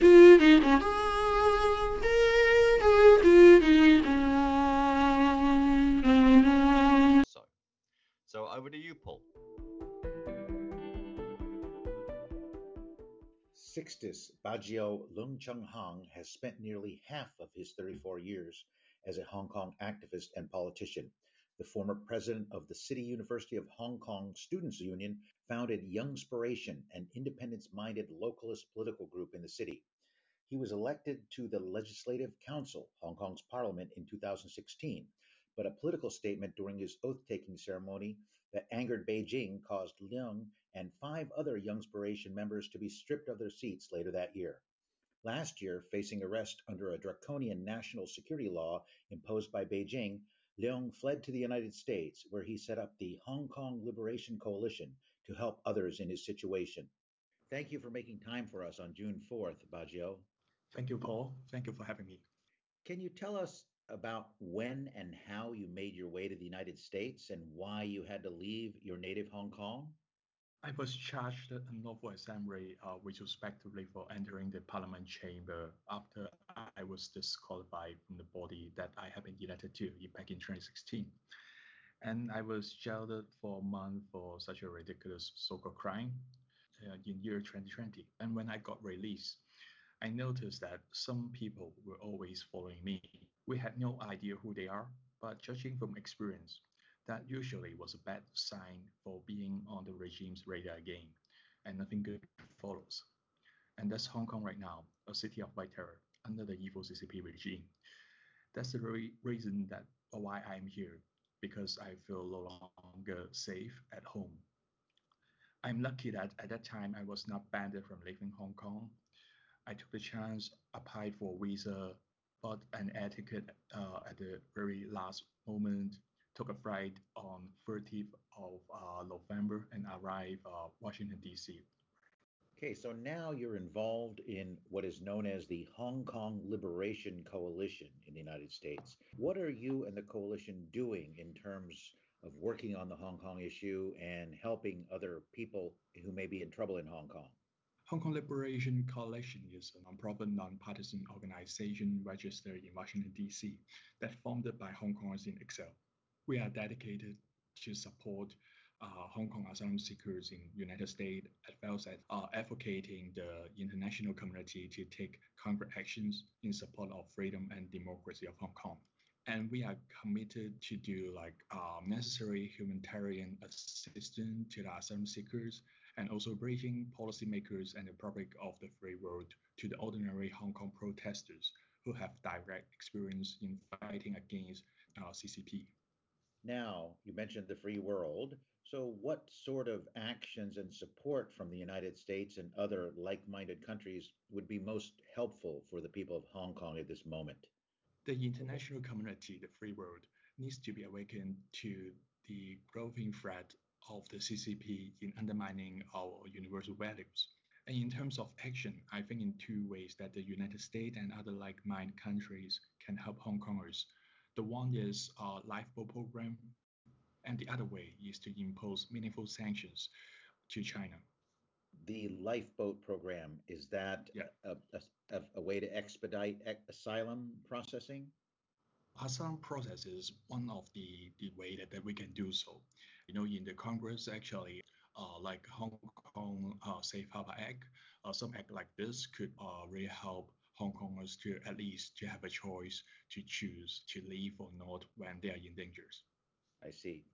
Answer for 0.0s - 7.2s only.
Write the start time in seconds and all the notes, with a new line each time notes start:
0.01 F4
0.39 D#4
0.63 C#4
0.80 G#4
2.02 A#4
2.81 G#4
3.23 F4
3.61 D#4
4.04 C#4
6.03 C4
6.43 C#4